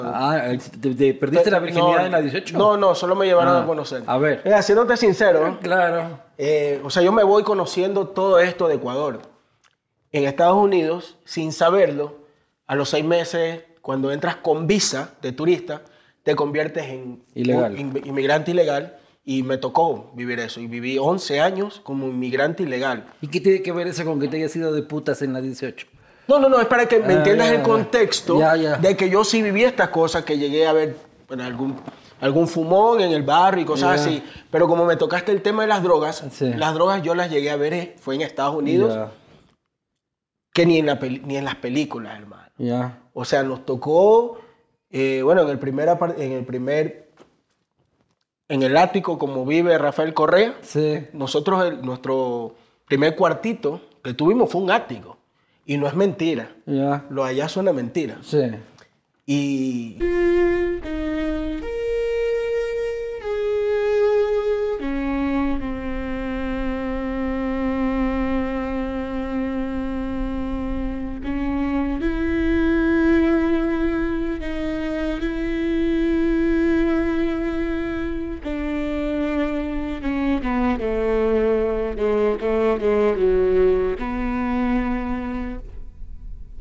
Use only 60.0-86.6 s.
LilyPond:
\new Staff \with { instrumentName = "viola" } { \time 4/4 \tempo 4 = 75 f'4 dis'4 ais'2 | gis'2 cis'4 c'4~ | c'1~ | c'2 cis'4 e'4~ |
e'2 dis'4 e'4~ | e'2. d'4~ | d'4 cis'8 b8 a4. gis8 | a8 gis8 fis4 b2 | }